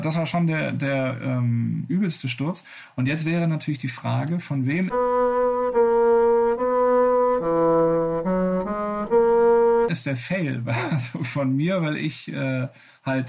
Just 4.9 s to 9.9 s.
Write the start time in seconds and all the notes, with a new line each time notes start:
4.90 B3
5.73 A#3
6.57 B3
7.40 E3
8.23 F#3
8.64 G#3
9.10 A#3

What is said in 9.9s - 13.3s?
ist der Fail? Also von mir, weil ich äh, halt